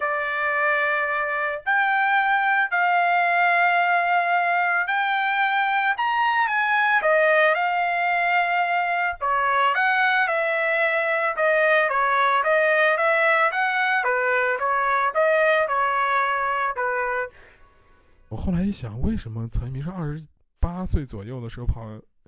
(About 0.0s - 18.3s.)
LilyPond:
\new Staff \with { instrumentName = "trumpet" } { \time 4/4 \tempo 4 = 111 d''2. g''4~ | g''4 f''2.~ | f''4 g''2 ais''4 | gis''4 dis''4 f''2~ |
f''4 cis''4 fis''4 e''4~ | e''4 dis''4 cis''4 dis''4 | e''4 fis''4 b'4 cis''4 | dis''4 cis''2 b'4 | }